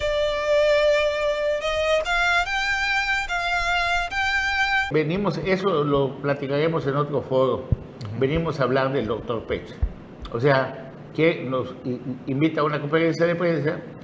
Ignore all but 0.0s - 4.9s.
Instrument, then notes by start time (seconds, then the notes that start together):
violin
0.00 D5
1.60 D#5
2.05 F5
2.45 G5
3.28 F5
4.10 G5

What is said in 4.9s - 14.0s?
Venimos, eso lo platicaremos en otro foro. Venimos a hablar del doctor Pech. O sea, que nos invita a una conferencia de prensa,